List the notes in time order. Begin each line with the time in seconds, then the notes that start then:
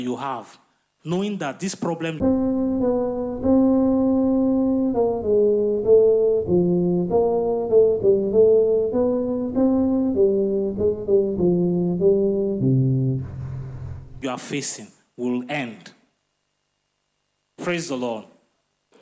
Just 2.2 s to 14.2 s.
2.20 C4
2.80 B3
3.42 C4
4.94 A#3
5.23 G#3
5.84 A3
6.47 F3
7.10 A#3
7.69 A3
8.02 G3
8.31 A3
8.92 B3
9.55 C4
10.15 G3
10.78 G#3
11.06 G3
11.38 F3
11.99 G3
12.60 C3